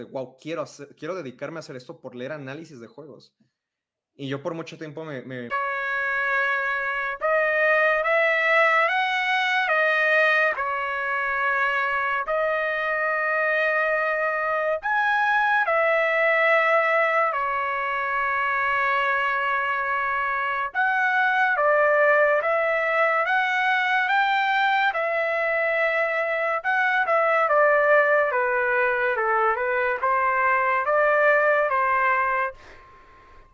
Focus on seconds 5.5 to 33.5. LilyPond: \new Staff \with { instrumentName = "trumpet" } { \time 4/4 \tempo 4 = 71 cis''2 dis''4 e''4 | fis''4 dis''4 cis''2 | dis''2. gis''4 | e''2 cis''2~ |
cis''2 fis''4 d''4 | e''4 fis''4 g''4 e''4~ | e''4 fis''8 e''8 d''4 b'4 | a'8 b'8 c''4 d''4 c''4 | }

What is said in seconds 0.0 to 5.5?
wow, quiero, hacer, quiero dedicarme a hacer esto por leer análisis de juegos. Y yo por mucho tiempo me, me,